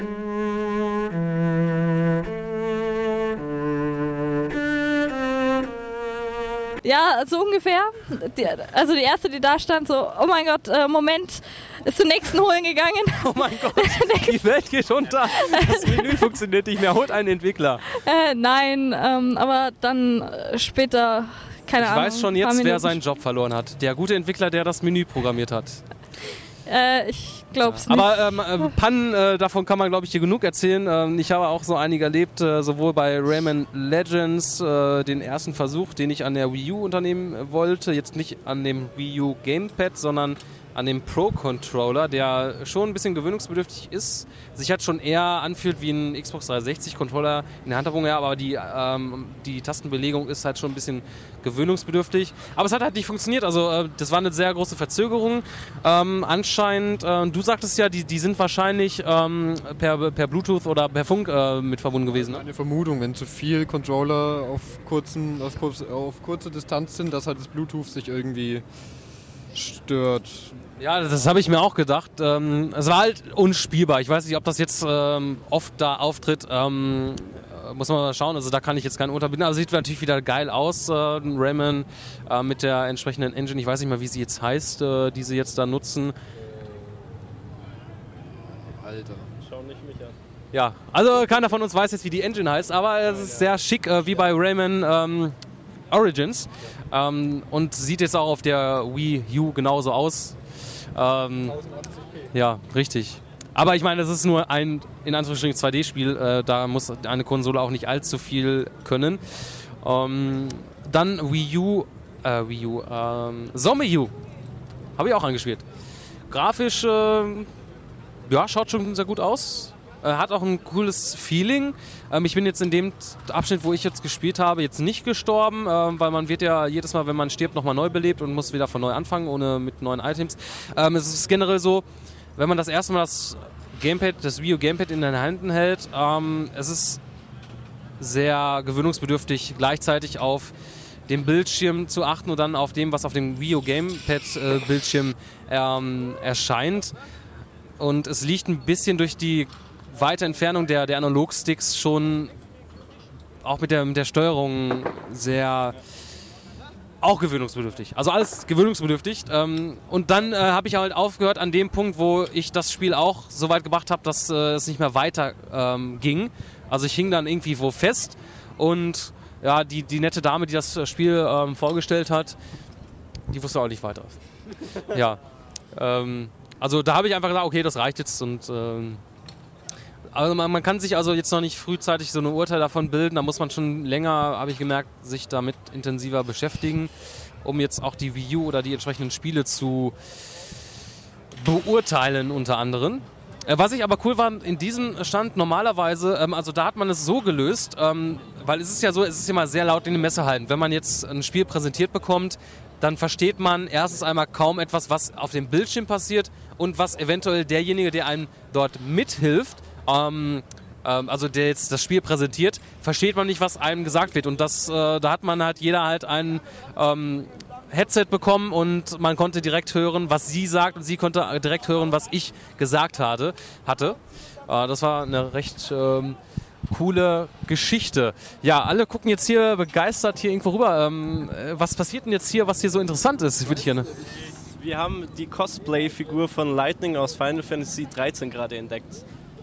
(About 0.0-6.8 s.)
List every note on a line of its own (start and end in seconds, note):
0.00 1.10 G#3
1.10 2.23 E3
2.25 3.37 A3
3.37 4.50 D3
4.53 5.09 D4
5.09 5.63 C4
5.63 6.77 A#3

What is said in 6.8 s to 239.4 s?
Ja, so ungefähr. Die, also die erste, die da stand, so, oh mein Gott, äh, Moment, ist zur nächsten holen gegangen. Oh mein Gott, die Welt geht unter. Das Menü funktioniert nicht mehr. Holt einen Entwickler. Äh, nein, ähm, aber dann äh, später, keine ich Ahnung. Ich weiß schon jetzt, wer seinen Job verloren hat. Der gute Entwickler, der das Menü programmiert hat. Äh, ich glaube es nicht. Aber ähm, äh, Pannen, äh, davon kann man, glaube ich, hier genug erzählen. Ähm, ich habe auch so einige erlebt, äh, sowohl bei Rayman Legends, äh, den ersten Versuch, den ich an der Wii U unternehmen wollte, jetzt nicht an dem Wii U Gamepad, sondern an dem Pro-Controller, der schon ein bisschen gewöhnungsbedürftig ist, sich halt schon eher anfühlt wie ein Xbox 360-Controller in der Handhabung, ja, aber die, ähm, die Tastenbelegung ist halt schon ein bisschen gewöhnungsbedürftig. Aber es hat halt nicht funktioniert, also äh, das war eine sehr große Verzögerung. Ähm, anscheinend, äh, du sagtest ja, die, die sind wahrscheinlich ähm, per, per Bluetooth oder per Funk äh, mit verbunden gewesen. Ne? Eine Vermutung, wenn zu viel Controller auf, kurzen, auf kurze Distanz sind, dass halt das Bluetooth sich irgendwie stört. Ja, das habe ich mir auch gedacht. Ähm, es war halt unspielbar. Ich weiß nicht, ob das jetzt ähm, oft da auftritt. Ähm, äh, muss man mal schauen. Also da kann ich jetzt keinen unterbinden. Aber sieht natürlich wieder geil aus, äh, Rayman äh, mit der entsprechenden Engine. Ich weiß nicht mal, wie sie jetzt heißt, äh, die sie jetzt da nutzen. Alter. Schau nicht mich an. Ja, also keiner von uns weiß jetzt, wie die Engine heißt, aber es ist sehr schick, äh, wie bei Rayman ähm, Origins. Ähm, und sieht jetzt auch auf der Wii U genauso aus. Ähm, ja, richtig. Aber ich meine, das ist nur ein, in Anführungsstrichen, 2D-Spiel. Äh, da muss eine Konsole auch nicht allzu viel können. Ähm, dann Wii U, äh, Wii U, ähm, Zombie U. Habe ich auch angespielt. Grafisch, äh, ja, schaut schon sehr gut aus. Äh, hat auch ein cooles Feeling. Ähm, ich bin jetzt in dem Abschnitt, wo ich jetzt gespielt habe, jetzt nicht gestorben, äh, weil man wird ja jedes Mal, wenn man stirbt, nochmal neu belebt und muss wieder von neu anfangen, ohne mit neuen Items. Ähm, es ist generell so, wenn man das erste Mal das Gamepad, das Wii U Gamepad in den Händen hält, ähm, es ist sehr gewöhnungsbedürftig, gleichzeitig auf dem Bildschirm zu achten und dann auf dem, was auf dem Wii U Gamepad äh, Bildschirm ähm, erscheint. Und es liegt ein bisschen durch die weite Entfernung der, der Analogsticks schon auch mit der, mit der Steuerung sehr auch gewöhnungsbedürftig. Also alles gewöhnungsbedürftig. Ähm, und dann äh, habe ich halt aufgehört an dem Punkt, wo ich das Spiel auch so weit gebracht habe, dass äh, es nicht mehr weiter ähm, ging. Also ich hing dann irgendwie wo fest und ja, die, die nette Dame, die das Spiel ähm, vorgestellt hat, die wusste auch nicht weiter. ja. Ähm, also da habe ich einfach gesagt, okay, das reicht jetzt und ähm, also man, man, kann sich also jetzt noch nicht frühzeitig so ein Urteil davon bilden. Da muss man schon länger, habe ich gemerkt, sich damit intensiver beschäftigen, um jetzt auch die Wii U oder die entsprechenden Spiele zu beurteilen unter anderem. Äh, was ich aber cool war in diesem Stand normalerweise, ähm, also da hat man es so gelöst, ähm, weil es ist ja so, es ist immer sehr laut in den Messehallen. Wenn man jetzt ein Spiel präsentiert bekommt, dann versteht man erstens einmal kaum etwas, was auf dem Bildschirm passiert und was eventuell derjenige, der einem dort mithilft, ähm, ähm, also der jetzt das Spiel präsentiert, versteht man nicht, was einem gesagt wird. Und das, äh, da hat man halt jeder halt einen ähm, Headset bekommen und man konnte direkt hören, was sie sagt und sie konnte direkt hören, was ich gesagt hatte. hatte. Äh, das war eine recht ähm, coole Geschichte. Ja, alle gucken jetzt hier begeistert hier irgendwo rüber. Ähm, äh, was passiert denn jetzt hier, was hier so interessant ist? Würde ich gerne. Wir haben die Cosplay-Figur von Lightning aus Final Fantasy 13 gerade entdeckt.